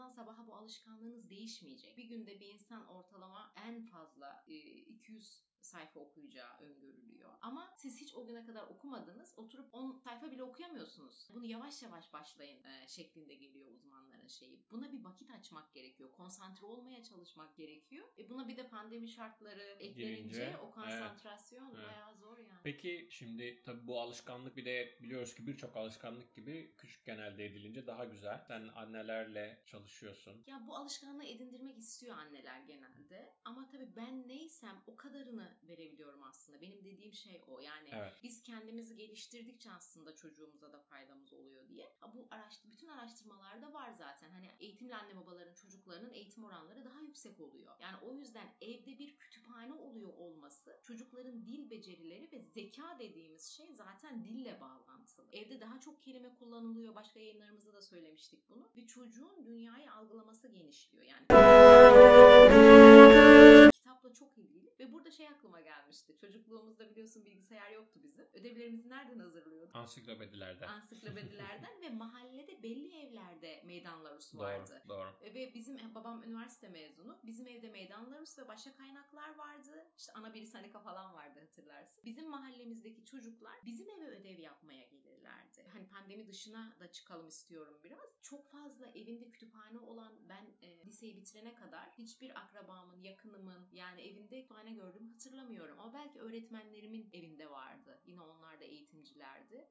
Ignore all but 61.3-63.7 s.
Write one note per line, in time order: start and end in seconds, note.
61.30 62.50 G#3
61.30 62.50 B3
61.30 62.51 B4
61.30 61.92 E5
61.93 62.50 D5
62.50 63.70 A3
62.50 63.11 C#4
62.50 63.71 A4
62.50 63.70 C#5
63.13 63.71 D4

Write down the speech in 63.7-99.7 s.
kitapla çok ilgili. Ve burada şey aklıma gelmişti. Çocukluğumuzda biliyorsun bilgisayar yoktu bizim. Ödevlerimizi nereden hazırlıyorduk? Ansiklopedilerden. Ansiklopedilerden ve mahallede belli evlerde meydanlarus vardı. Doğru, doğru. Ve bizim babam üniversite mezunu. Bizim evde meydanlarus ve başka kaynaklar vardı. İşte ana bir sanika falan vardı hatırlarsın. Bizim mahallemizdeki çocuklar bizim eve ödev yapmaya gelirlerdi. Hani pandemi dışına da çıkalım istiyorum biraz. Çok fazla evinde kütüphane olan ben e, liseyi bitirene kadar hiçbir akrabamın, yakınımın yani evinde kütüphane gördüğümü hatırlamıyorum. Ama belki öğretmenlerimin evinde vardı. Yine onlar da eğitimcilerdi.